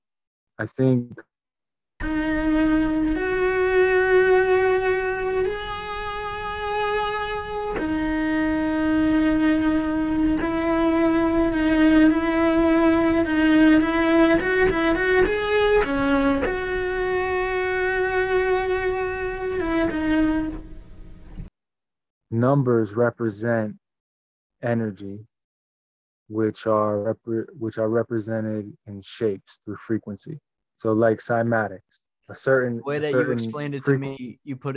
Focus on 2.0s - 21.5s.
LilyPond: \new Staff \with { instrumentName = "cello" } { \time 4/4 \tempo 4 = 104 dis'2 fis'2~ | fis'2 gis'2~ | gis'2 dis'2~ | dis'2~ dis'8 e'4.~ |
e'8 dis'4 e'2 dis'8~ | dis'8 e'4 fis'8 e'8 fis'8 gis'4 | cis'4 fis'2.~ | fis'2~ fis'8 e'8 dis'4 | }